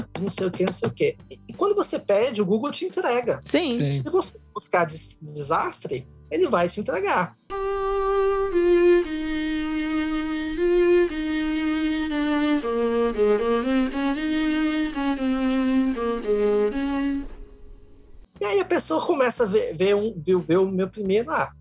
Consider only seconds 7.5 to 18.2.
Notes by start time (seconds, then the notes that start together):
7.50 G4
8.52 F4
9.04 D#4
10.57 F4
11.09 D#4
12.10 D4
12.63 A#3
13.14 G#3
13.39 A#3
13.63 C4
13.92 C#4
14.15 D#4
14.94 C#4
15.17 C4
15.95 A#3
16.24 G#3
16.71 C#4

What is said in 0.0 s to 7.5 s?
não sei o que, não sei o que. E quando você pede, o Google te entrega. Sim. Sim. Se você buscar desastre, ele vai te entregar.